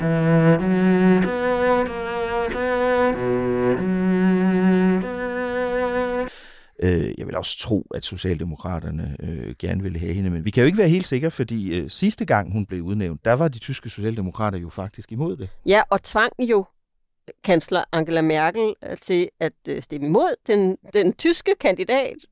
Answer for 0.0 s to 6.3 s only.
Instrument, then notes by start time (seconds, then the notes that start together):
cello
0.00 E3
0.59 F#3
1.24 B3
1.86 A#3
2.53 B3
3.13 B2
3.77 F#3
5.01 B3